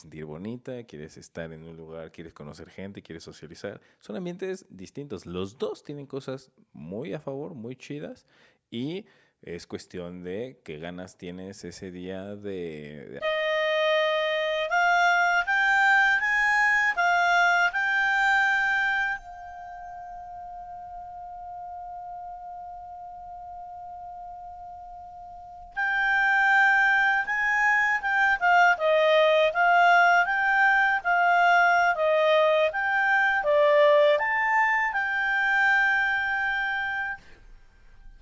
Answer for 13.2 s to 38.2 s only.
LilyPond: \new Staff \with { instrumentName = "clarinet" } { \time 4/4 \tempo 4 = 80 dis''2 f''4 g''4 | gis''4 f''4 g''2 | f''1~ | f''1~ |
f''8. g''2 gis''4 g''16~ | g''16 f''8 dis''4 f''4 g''4 f''16~ | f''4 dis''4 g''4 d''4 | a''4 g''2. | }